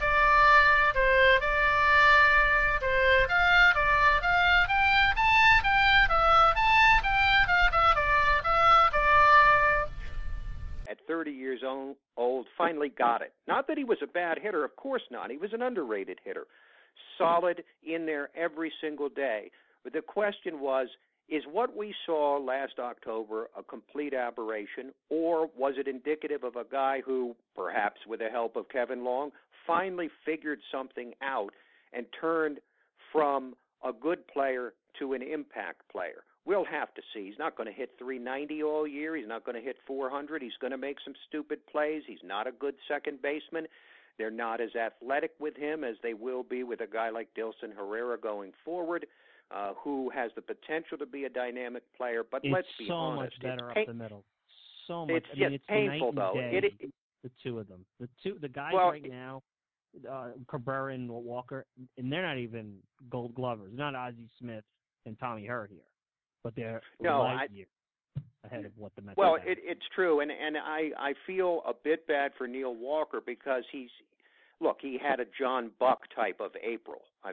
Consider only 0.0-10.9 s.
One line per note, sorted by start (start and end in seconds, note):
0.00 0.94 D5
0.94 1.40 C5
1.40 2.81 D5
2.81 3.28 C5
3.28 3.74 F5
3.74 4.21 D5
4.21 4.68 F5
4.68 5.15 G5
5.16 5.62 A5
5.63 6.09 G5
6.09 6.55 E5
6.55 7.02 A5
7.03 7.47 G5
7.47 7.70 F5
7.72 7.95 E5
7.95 8.42 D5
8.44 8.90 E5
8.92 9.86 D5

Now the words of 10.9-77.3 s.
at 30 years old finally got it. Not that he was a bad hitter, of course not. He was an underrated hitter, solid in there every single day. But the question was is what we saw last October a complete aberration, or was it indicative of a guy who, perhaps with the help of Kevin Long, finally figured something out and turned from a good player to an impact player. We'll have to see. He's not going to hit 390 all year. He's not going to hit 400. He's going to make some stupid plays. He's not a good second baseman. They're not as athletic with him as they will be with a guy like Dilson Herrera going forward, uh, who has the potential to be a dynamic player. But it's let's be so honest, much better it's up the middle. So much. It's I mean, it's painful though. It, it, the two of them, the two, the guys Well, right now, uh, Cabrera and Walker, and they're not even Gold Glovers. They're not Ozzie Smith and Tommy Herr here, but they're No, light I- years ahead of what the Mets. Well, it, it's true, and and I I feel a bit bad for Neil Walker because he's look he had a John Buck type of April. I